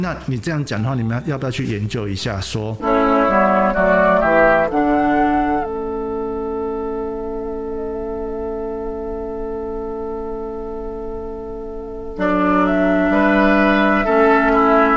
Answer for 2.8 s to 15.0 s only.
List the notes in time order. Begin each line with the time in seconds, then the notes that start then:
2.80 A3 C#4 E4 C#5
3.27 G3 B3
3.73 F#3 A3 F#4 D5
4.20 E3 G4 E5
4.67 D3 D4 A4 F#5
5.61 A3 C#4 E5
12.17 F#3 D4 D5
12.65 E5
13.09 G3 B4
14.05 A3 C#4 A4
14.53 E4